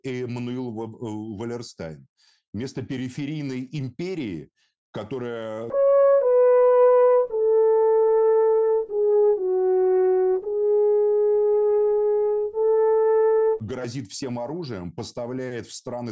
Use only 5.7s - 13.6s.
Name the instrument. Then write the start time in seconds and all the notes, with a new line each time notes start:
horn
5.70 C#5
6.21 B4
7.29 A4
8.89 G#4
9.36 F#4
10.42 G#4
12.53 A4